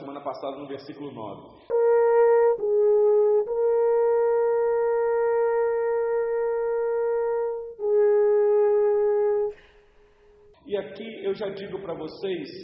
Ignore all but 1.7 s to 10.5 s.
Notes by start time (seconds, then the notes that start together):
1.70 A#4
2.59 G#4
3.46 A#4
7.78 G#4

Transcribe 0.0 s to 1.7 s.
semana passada no versículo 9.